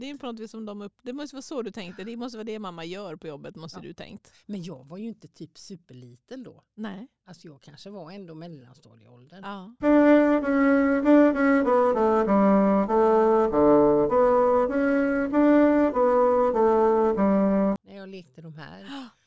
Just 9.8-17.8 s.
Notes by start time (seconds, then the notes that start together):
9.82 D4
10.41 C#4
11.03 D4
11.33 C#4
11.64 B3
11.94 A3
12.25 G3
12.87 A3
13.51 D3
14.08 B3
14.68 C#4
15.31 D4
15.93 B3
16.52 A3
17.16 G3